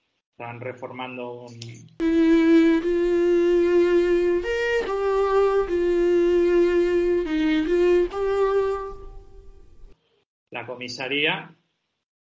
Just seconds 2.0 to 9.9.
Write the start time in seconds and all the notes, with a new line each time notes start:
2.00 E4
2.82 F4
4.43 A#4
4.86 G4
5.68 F4
7.25 D#4
7.66 F4
8.11 G4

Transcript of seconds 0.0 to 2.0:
están reformando